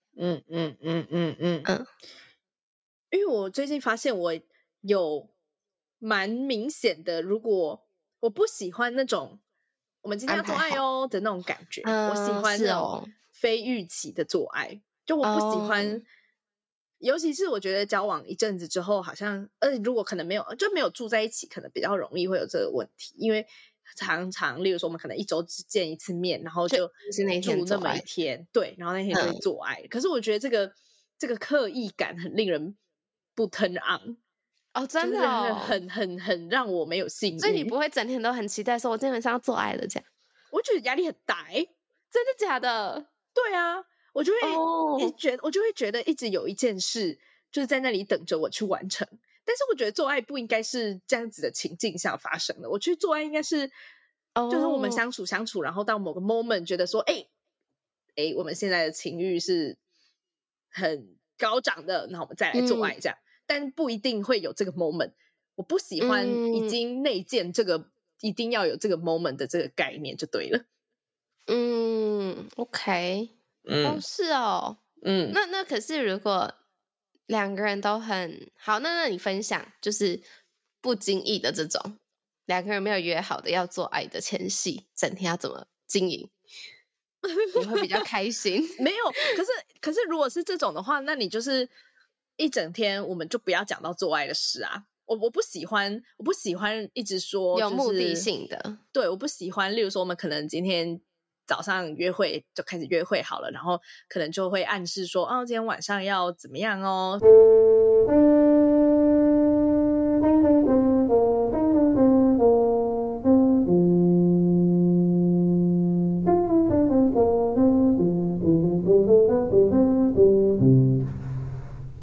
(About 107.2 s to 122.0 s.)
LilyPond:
\new Staff \with { instrumentName = "tuba" } { \time 4/4 \tempo 4 = 139 a2 d'2~ | d'2. dis'8 d'8 | c'4 ais4 dis'8 d'8 c'4 | ais2 c'4 f4~ |
f1~ | f4 f'8 e'8 d'8 c'8 ais4 | c'4 f4 e8 f8 g8 a8 | b8 g8 c'4 g4 c4 | }